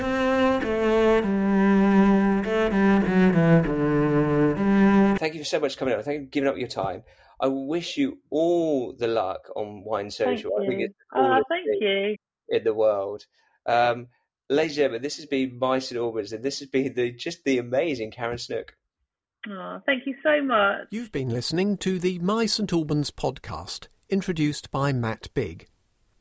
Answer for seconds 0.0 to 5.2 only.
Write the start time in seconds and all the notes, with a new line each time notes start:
0.00 C4
0.63 A3
1.22 G3
2.44 A3
2.71 G3
3.07 F#3
3.34 E3
3.66 D3
4.56 G3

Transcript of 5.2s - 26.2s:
Thank you for so much for coming up. Thank you for giving up your time. I wish you all the luck on Wine Social. Thank I think it's the oh, thank you. in the world. Um, ladies and gentlemen, this has been My St Albans, and this has been the just the amazing Karen Snook. Oh, thank you so much. You've been listening to the My St Albans podcast, introduced by Matt Big.